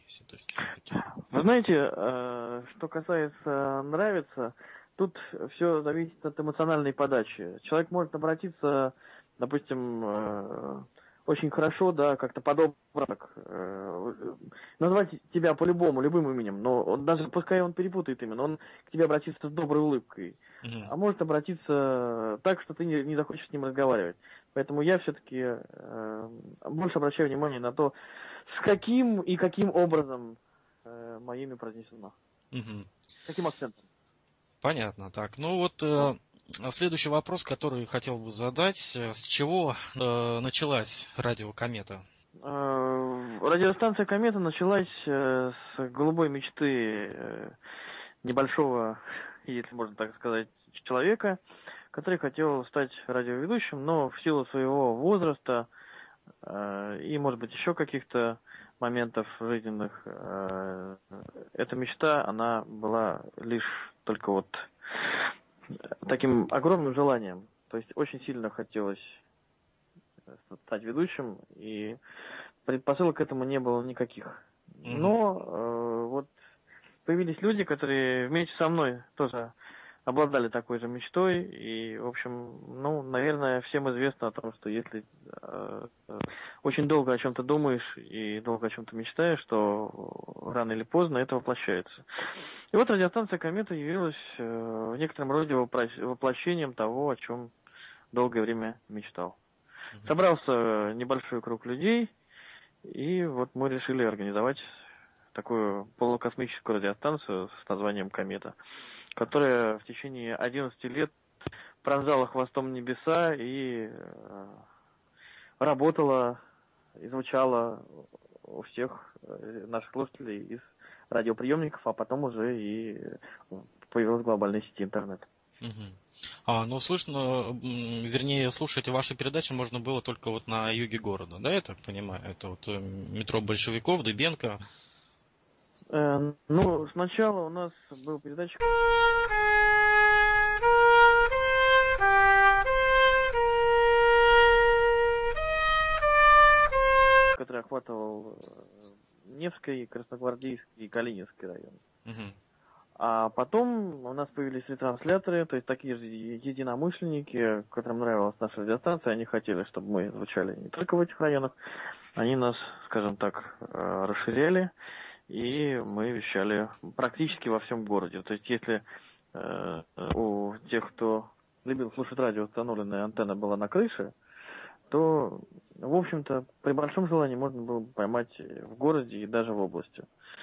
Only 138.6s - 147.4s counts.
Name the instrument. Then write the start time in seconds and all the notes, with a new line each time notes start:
oboe
138.60 A#4
139.29 G#4
140.61 A#4
141.30 C5
141.98 G4
142.64 C5
143.33 A#4
145.34 D#5
146.00 D5
146.71 C5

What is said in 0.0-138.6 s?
Все- то есть все-таки. Вы знаете, э, что касается нравится, тут все зависит от эмоциональной подачи. Человек может обратиться, допустим, очень хорошо, да, как-то подобно, так, э, назвать тебя по-любому, любым именем, но он, даже пускай он перепутает имя, но он к тебе обратится с доброй улыбкой. Мгм. А может обратиться так, что ты не, не захочешь с ним разговаривать. Поэтому я все-таки больше обращаю внимание на то, с каким и каким образом э, мое имя произнесено. Мгм. Каким акцентом. Понятно. Так, ну вот э, следующий вопрос, который хотел бы задать. Э, С чего э, началась радио Комета? Э, радиостанция Комета началась э, с голубой мечты небольшого, если можно так сказать, человека, который хотел стать радиоведущим, но в силу своего возраста и, может быть, еще каких-то моментов жизненных, эта мечта, она была лишь только вот таким огромным желанием. То есть очень сильно хотелось э, стать ведущим, и предпосылок к этому не было никаких. Но э, вот появились люди, которые вместе со мной тоже обладали такой же мечтой, и, в общем, ну, наверное, всем известно о том, что если э, э, очень долго о чем-то думаешь и долго о чем-то мечтаешь, что рано или поздно это воплощается. И вот радиостанция «Комета» явилась э, в некотором роде воплощением того, о чем долгое время мечтал. Собрался небольшой круг людей, и вот мы решили организовать такую полукосмическую радиостанцию с названием «Комета», которая в течение 11 лет пронзала хвостом небеса и э, работала и звучала у всех э, наших слушателей из радиоприемников, а потом уже и появилась глобальная сеть интернет. Угу. А, ну слышно, вернее, слушать ваши передачи можно было только вот на юге города, да, я так понимаю? Это вот э, метро большевиков, Дыбенко. Э, ну, сначала у нас был передатчик,